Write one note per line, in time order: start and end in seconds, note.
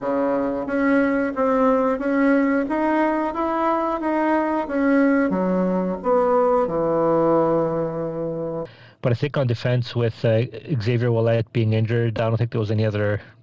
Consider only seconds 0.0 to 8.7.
0.01 0.66 C#3
0.66 1.32 C#4
1.35 1.98 C4
1.98 2.65 C#4
2.68 3.34 D#4
3.34 4.00 E4
4.00 4.67 D#4
4.67 5.30 C#4
5.30 5.96 F#3
6.02 6.67 B3
6.67 8.65 E3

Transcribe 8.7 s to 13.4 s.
But I think on defense, with uh, Xavier Ouellet being injured, I don't think there was any other